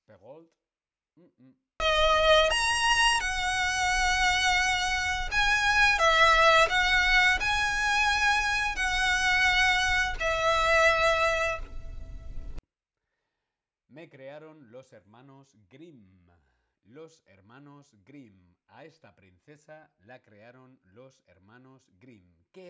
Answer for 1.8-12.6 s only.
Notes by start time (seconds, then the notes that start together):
1.80 D#5
2.50 A#5
3.20 F#5
5.31 G#5
5.98 E5
6.69 F#5
7.40 G#5
8.75 F#5
10.19 E5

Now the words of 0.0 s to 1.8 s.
Perrault.